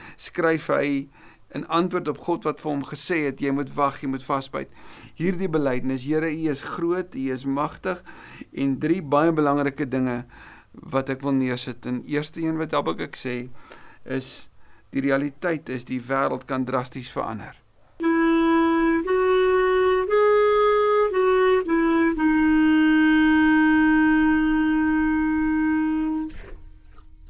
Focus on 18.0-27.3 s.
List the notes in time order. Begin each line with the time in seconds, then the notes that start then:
18.00 E4
19.04 F#4
20.07 G#4
21.10 F#4
21.65 E4
22.15 D#4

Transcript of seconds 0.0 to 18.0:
skryf hy in antwoord op God wat vir hom gesê het jy moet wag, jy moet vasbyt. Hierdie belydenis, Here, U is groot, U is magtig en drie baie belangrike dinge wat ek wil neersit. In eerste een wat Habakuk sê is die realiteit is die wêreld kan drasties verander.